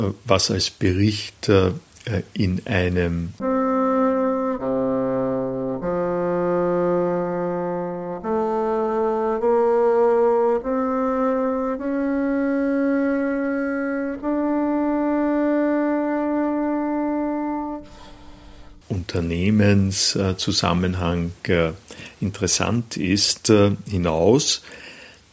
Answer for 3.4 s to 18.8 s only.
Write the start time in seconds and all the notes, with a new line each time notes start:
3.40 C4
4.58 C3
5.81 F3
8.22 A3
9.39 A#3
10.62 C4
11.77 C#4
14.21 D4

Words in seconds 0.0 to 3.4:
was als Bericht in einem